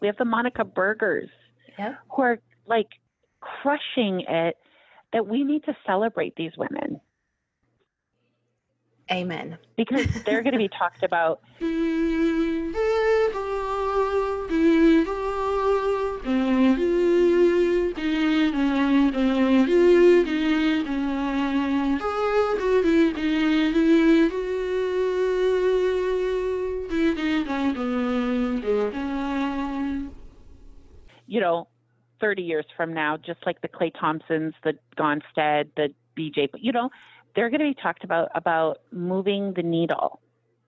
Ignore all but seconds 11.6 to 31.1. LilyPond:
\new Staff \with { instrumentName = "viola" } { \time 4/4 \tempo 4 = 104 e'2 a'4 g'4~ | g'4 e'4 g'2 | c'4 f'2 dis'4 | cis'4 c'4 f'4 dis'4 |
cis'2 gis'4 fis'8 e'8 | dis'4 e'4 fis'2~ | fis'2~ fis'8 e'8 dis'8 cis'8 | b4. gis8 cis'2 | }